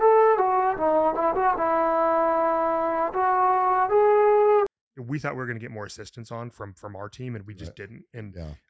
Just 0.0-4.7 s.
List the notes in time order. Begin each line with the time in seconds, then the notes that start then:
0.00 A4
0.37 F#4
0.77 D#4
1.14 E4
1.35 F#4
1.57 E4
3.13 F#4
3.89 G#4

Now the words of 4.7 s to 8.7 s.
we thought we were going to get more assistance on from from our team and we just Right. didn't. And Yeah.